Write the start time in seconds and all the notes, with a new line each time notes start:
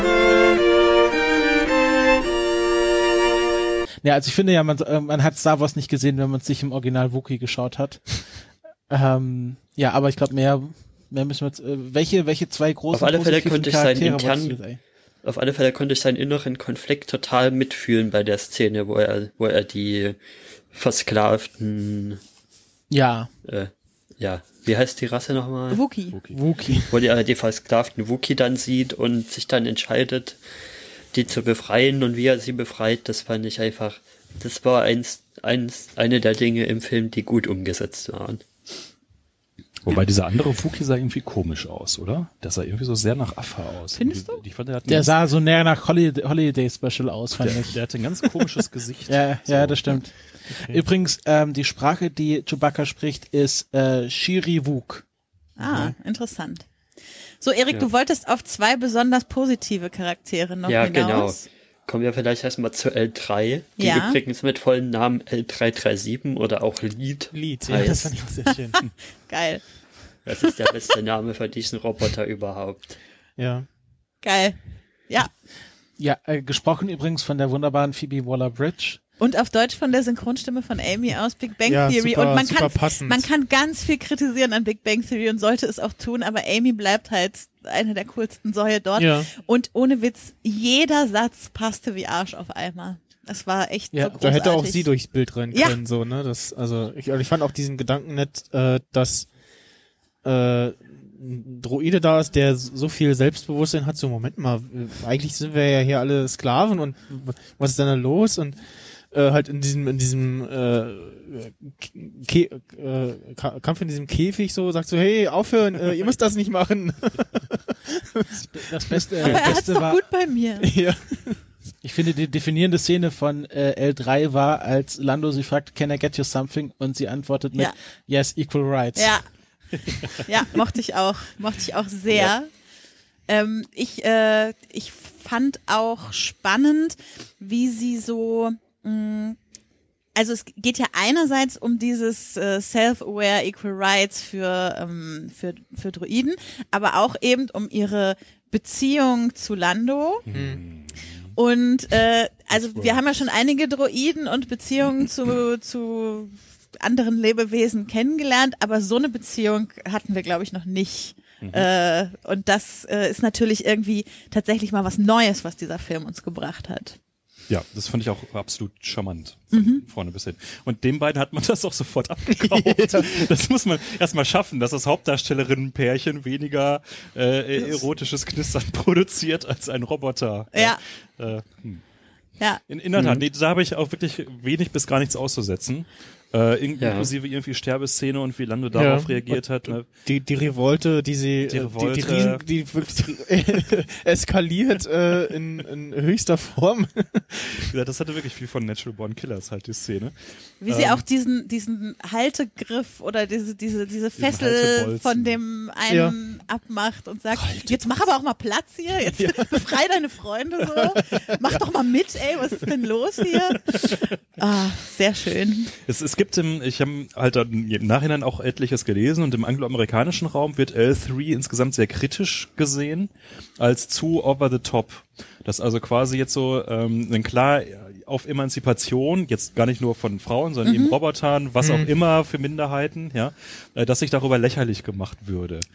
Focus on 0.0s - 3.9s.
0.00 A3 F4 C5 F5
0.57 A#3 A#4 D5
1.10 D#4 G5
1.40 D4
1.66 C4 C5 A5
2.20 A#3 F4 D5 A#5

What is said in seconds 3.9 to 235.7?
Ja, also ich finde ja, man, äh, man hat Star Wars nicht gesehen, wenn man es sich im Original Wookiee geschaut hat. ähm, ja, aber ich glaube mehr, mehr müssen wir jetzt, äh, welche, welche zwei großen Auf alle Fälle könnte ich seinen Charaktere internen- Auf alle Fälle konnte ich seinen inneren Konflikt total mitfühlen bei der Szene, wo er, wo er die versklavten, Ja, äh, ja, wie heißt die Rasse nochmal? Wookie. Wookiee. Wo er die versklavten Wookie dann sieht und sich dann entscheidet, die zu befreien und wie er sie befreit, das fand ich einfach, das war eins, eins, eine der Dinge im Film, die gut umgesetzt waren. Wobei dieser andere Fuki sah irgendwie komisch aus, oder? Der sah irgendwie so sehr nach Affe aus. Findest du? Ich fand, der, hat ein Der ganz- sah so näher nach Holiday, Holiday Special aus, fand der, ich. der hatte ein ganz komisches Gesicht. Ja, So. ja, das stimmt. Übrigens, ähm, die Sprache, die Chewbacca spricht, ist äh, Shiriwuk. Ah, interessant. So, Erik, du wolltest auf zwei besonders positive Charaktere noch Ja, genau. Kommen wir vielleicht erstmal zu L3, die Ja. übrigens mit vollen Namen L337 oder auch Lead Lied, ja, das fand ich auch sehr schön. Geil, Das ist der beste Name für diesen Roboter überhaupt. ja. geil. Ja, Ja, äh, gesprochen übrigens von der wunderbaren Phoebe Waller-Bridge. und auf Deutsch von der Synchronstimme von Amy aus Big Bang Ja, Theory. super- und man kann, passend. man kann ganz viel kritisieren an Big Bang Theory und sollte es auch tun, aber Amy bleibt halt eine der coolsten Säue dort. Ja. Und ohne Witz, jeder Satz passte wie Arsch auf einmal. Es war echt Ja, so da großartig. Da hätte auch sie durchs Bild rennen Ja. können, so, ne? Das, also, ich, ich fand auch diesen Gedanken nett, äh, dass äh, ein Droide da ist, der so viel Selbstbewusstsein hat, so, Moment mal, eigentlich sind wir ja hier alle Sklaven und was ist denn da los? Und äh, halt in diesem, in diesem äh, Ke äh, Ka- Kampf in diesem Käfig so, sagt so, hey, aufhören, äh, ihr müsst das nicht machen. Das Beste, äh, Aber das er Beste war, gut bei mir. ja. ich finde, die definierende Szene von äh, L3 war, als Lando sie fragt, can I get you something? Und sie antwortet mit, Ja. yes, equal rights. Ja. Ja, mochte ich auch. Mochte ich auch sehr. Ähm, ich, äh, ich fand auch spannend, wie sie so, also es geht ja einerseits um dieses äh, Self-Aware Equal Rights für, ähm, für, für Droiden, aber auch eben um ihre Beziehung zu Lando. Und äh, also wir haben ja schon einige Droiden und Beziehungen zu, zu anderen Lebewesen kennengelernt, aber so eine Beziehung hatten wir, glaube ich, noch nicht. Äh, und das äh, ist natürlich irgendwie tatsächlich mal was Neues, was dieser Film uns gebracht hat. Ja, das fand ich auch absolut charmant. Von Mhm. vorne bis hin. Und den beiden hat man das auch sofort abgekauft. Das muss man erstmal schaffen, dass das Hauptdarstellerinnenpärchen weniger äh, erotisches Knistern produziert als ein Roboter. Ja. Äh, hm. Ja, In, in der Tat, nee, da habe ich auch wirklich wenig bis gar nichts auszusetzen. Äh, Ja. Inklusive irgendwie Sterbeszene und wie Lando darauf Ja. reagiert hat. Ne? Die, die Revolte, die sie, Die äh, Revolte. die, die, Riesen, die wirklich eskaliert äh, in, in höchster Form. Ja, das hatte wirklich viel von Natural Born Killers halt, die Szene. wie sie Ähm. auch diesen, diesen Haltegriff oder diese, diese, diese Fessel von dem einen abmacht und sagt, jetzt mach aber auch mal Platz hier, jetzt befrei deine Freunde so, mach doch mal mit, ey, was ist denn los hier? Ah, sehr schön. Es, es gibt im, ich habe halt im Nachhinein auch etliches gelesen und im angloamerikanischen Raum wird L3 insgesamt sehr kritisch gesehen als zu over the top. Das also quasi jetzt so ähm, ein klar auf Emanzipation, jetzt gar nicht nur von Frauen, sondern eben Robotern, was auch immer für Minderheiten, ja, äh, dass sich darüber lächerlich gemacht würde.